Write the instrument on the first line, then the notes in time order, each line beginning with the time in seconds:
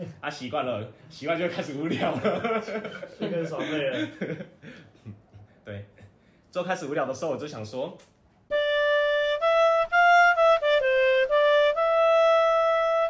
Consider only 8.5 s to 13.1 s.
clarinet
8.50 D5
9.40 E5
9.91 F5
10.35 E5
10.61 D5
10.80 C5
11.29 D5
11.74 E5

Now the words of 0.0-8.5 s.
啊，习惯了，习惯就会开始无聊了，就开始耍废了。对，之后开始无聊的时候，我就想说，